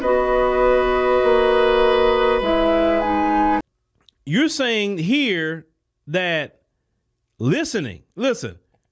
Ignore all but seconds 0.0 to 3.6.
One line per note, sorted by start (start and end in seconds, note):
0.00 1.20 B3
0.00 2.42 F#4
0.00 3.60 B4
0.00 2.41 D#5
1.23 2.41 A#3
2.41 3.61 G#3
2.41 3.02 E4
2.41 3.00 E5
3.00 3.61 D#4
3.00 3.60 G#5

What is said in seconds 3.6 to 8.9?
you're saying here that listening, listen,